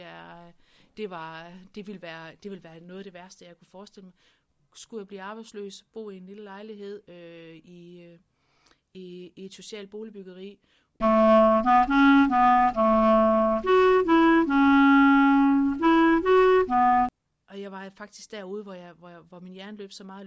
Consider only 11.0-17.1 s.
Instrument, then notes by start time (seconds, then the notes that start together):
clarinet
11.00 A3
11.64 B3
11.87 C#4
12.28 B3
12.74 A3
13.63 F#4
14.04 E4
14.46 C#4
15.79 E4
16.22 F#4
16.66 B3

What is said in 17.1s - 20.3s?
og jeg var faktisk derude, hvor, jeg, hvor, jeg, hvor min hjerne løb så meget